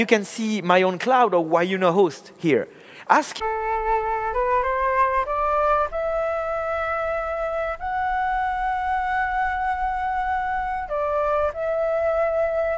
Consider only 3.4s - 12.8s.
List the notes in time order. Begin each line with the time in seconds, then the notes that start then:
3.40 A4
4.33 B4
4.62 C5
5.25 D5
5.91 E5
7.79 F#5
10.89 D5
11.53 E5